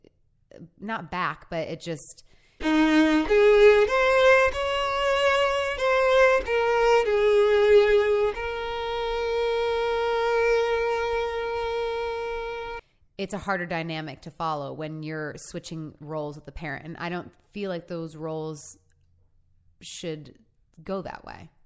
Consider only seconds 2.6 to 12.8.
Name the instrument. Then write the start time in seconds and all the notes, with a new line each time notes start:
violin
2.62 D#4
3.28 G#4
3.87 C5
4.53 C#5
5.77 C5
6.46 A#4
7.05 G#4
8.34 A#4